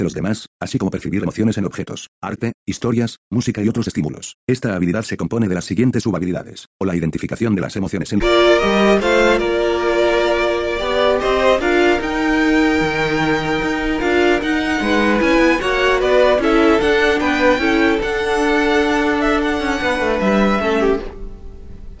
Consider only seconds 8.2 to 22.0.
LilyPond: <<
  \new Staff \with { instrumentName = "violin" } { \time 4/4 \tempo 4 = 150 d''4 dis''4 f''4 d''4~ | d''2.~ d''8 dis''8~ | dis''8 f''4 g''2~ g''8~ | g''2~ g''8 f''4 fis''8~ |
fis''4. gis''4 fis''4 d''8~ | d''8 e''4 fis''4 g''4.~ | g''8 fis''2. e''8 | fis''2 e''2 | }
  \new Staff \with { instrumentName = "violin" } { \time 4/4 ais'2 c''4 ais'4~ | ais'2~ ais'8 d''4 c''8~ | c''8 ais'2.~ ais'8~ | ais'1~ |
ais'8 b'2 cis''4 b'8~ | b'8 a'2 b'4 a'8~ | a'1~ | a'4 b'2 a'8 g'8 | }
  \new Staff \with { instrumentName = "viola" } { \time 4/4 f'4 g'4 f'2~ | f'2~ f'8 g'4.~ | g'8 f'4 dis'2~ dis'8~ | dis'2~ dis'8 f'4 dis'8~ |
dis'4. e'4 fis'4.~ | fis'8 e'4 d'2 e'8~ | e'8 d'2.~ d'8~ | d'2. cis'4 | }
  \new Staff \with { instrumentName = "cello" } { \time 4/4 ais4 g4 a4 ais4~ | ais2~ ais8 b4 c'8~ | c'8 d'4 dis'2 dis8~ | dis4. dis'4 d'4 dis'8~ |
dis'8 gis4 cis'8 b8 ais4 b8~ | b8 cis'4 d'4 b4 cis'8~ | cis'8 d'2.~ d'8~ | d'8 cis'8 b8 a8 g4 a4 | }
>>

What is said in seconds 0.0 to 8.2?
de los demás, así como percibir emociones en objetos, arte, historias, música y otros estímulos. Esta habilidad se compone de las siguientes subhabilidades, o la identificación de las emociones en